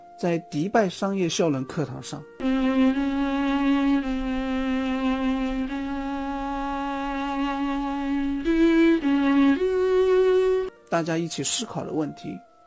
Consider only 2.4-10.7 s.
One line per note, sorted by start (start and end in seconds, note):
2.40 2.94 C4
2.94 4.02 C#4
4.02 5.67 C4
5.69 8.44 C#4
8.45 9.00 E4
9.02 9.56 C#4
9.56 10.66 F#4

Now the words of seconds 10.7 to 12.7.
大家一起思考的问题：